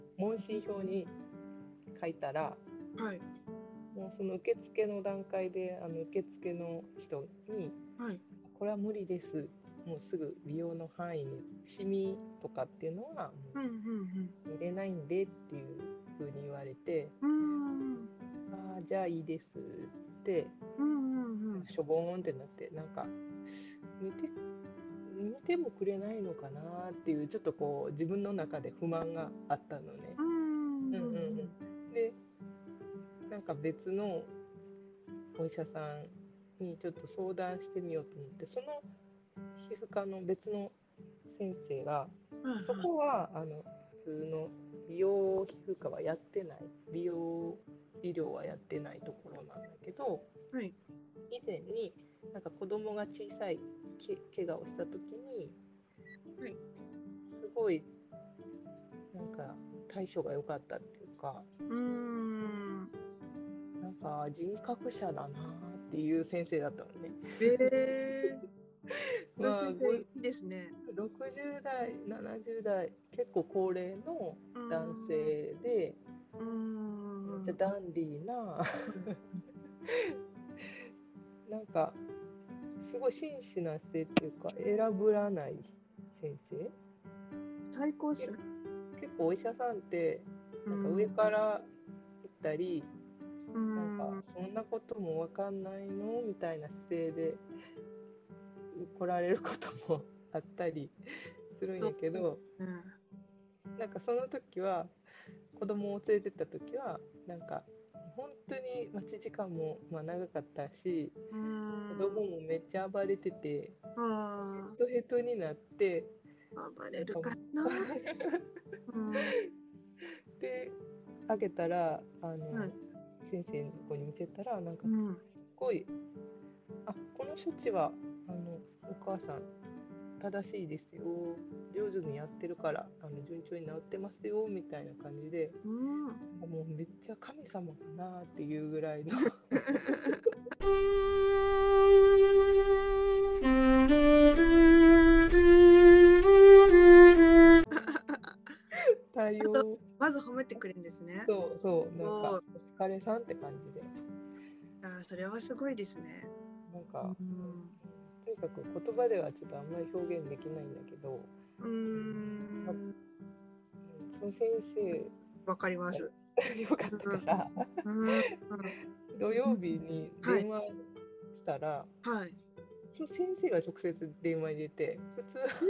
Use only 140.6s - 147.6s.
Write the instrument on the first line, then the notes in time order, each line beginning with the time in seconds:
viola
140.62 G4
143.42 C4
143.88 D4
144.36 E4
145.31 F4
146.22 G4
146.69 F4
147.16 E4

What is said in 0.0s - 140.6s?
問診票に書いたらはい。もうその受付の段階であの受付の人にはい「これは無理です」もうすぐ美容の範囲にシミとかっていうのは見れないんでっていうふうに言われてうん「ああじゃあいいです」ってうんうんうん。しょぼーんってなってなんか見て見てもくれないのかなっていうちょっとこう自分の中で不満があったのね。うん。うんうんうん、でなんか別のお医者さんにちょっと相談してみようと思ってその皮膚科の別の先生がはいそこはあの普通の美容皮膚科はやってない。美容医療はやってないところなんだけどはい。以前になんか子供が小さいけ怪我をした時に、はい。すごいなんか対処が良かったっていうかうん。なんか人格者だなっていう先生だったのね。えー、まあい。いですね。60代70代結構高齢の 男性で、うん。めっちゃダンディーななんかすごい真摯な姿勢っていうか選ぶらない先生。最高結構お医者さんってなんか上から行ったり、うん。なんかそんなことも分かんないの？みたいな姿勢で来られることもあったりするんやけどう。ん。なんかその時は子供を連れてった時はなんか本当に待ち時間もまあ長かったしうん。子供もめっちゃ暴れててあヘトヘトになってあ暴れるかな、う んであげたらあの、はい先生のとこに見てたらなんかすっうんごい「あこの処置はお母さん正しいですよ。上手にやってるからあの順調に治ってますよ」みたいな感じでうん。もうめっちゃ神様かなっていうぐらいの。